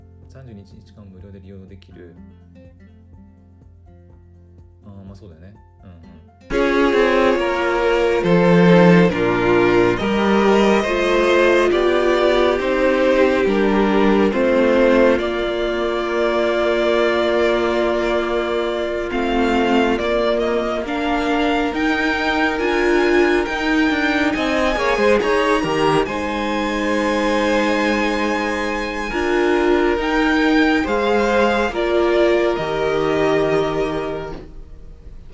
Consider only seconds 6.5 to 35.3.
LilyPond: <<
  \new Staff \with { instrumentName = "violin" } { \time 4/4 \tempo 4 = 69 cis''2 c''4 ais'4 | dis''2 d''4 c''4 | ais'4 c''4 d''2~ | d''2~ d''8 f''4 d''8 |
dis''8 f''4 g''4 gis''4 g''8~ | g''8 gis''4 ais''4 gis''4.~ | gis''2. g''4 | f''4 d''4 dis''2 | }
  \new Staff \with { instrumentName = "violin" } { \time 4/4 gis'4 ais'4 a'4 f'4 | ais'4 c''4 g'2~ | g'4 f'2.~ | f'1~ |
f'8 ais'2.~ ais'8~ | ais'8 dis''8 cis''16 c''16 cis''8 ais'8 c''4.~ | c''2 ais'2 | c''4 ais'2. | }
  \new Staff \with { instrumentName = "viola" } { \time 4/4 f'2~ f'8 dis'8 d'4 | g'4 f'2 dis'4 | d'4 c'4 ais2~ | ais2~ ais8 c'4 ais8~ |
ais8 d'4 dis'4 f'4 dis'8~ | dis'4 gis'4 g'8 dis'4.~ | dis'2 f'4 dis'4 | gis'4 f'4 g'2 | }
  \new Staff \with { instrumentName = "cello" } { \time 4/4 cis'8 c'8 ais4 f4 ais,4 | g4 a4 b4 c'4 | g4 a4 ais2~ | ais2~ ais8 a4 ais8~ |
ais4. dis'4 d'4 dis'8 | d'8 c'8 ais16 gis16 dis'8 dis8 gis4.~ | gis2 d'4 dis'4 | gis4 ais4 dis2 | }
>>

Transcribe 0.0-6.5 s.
32日間無料で利用できる。ああまあそうだよね。うんうん、